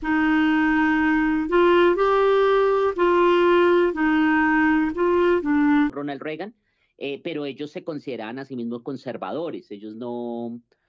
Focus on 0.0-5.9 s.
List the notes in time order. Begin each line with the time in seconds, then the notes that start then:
0.02 D#4
1.49 F4
1.95 G4
2.96 F4
3.93 D#4
4.94 F4
5.41 D4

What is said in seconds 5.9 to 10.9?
Ronald Reagan. Eh, pero ellos se consideran a sí mismos conservadores, ellos no,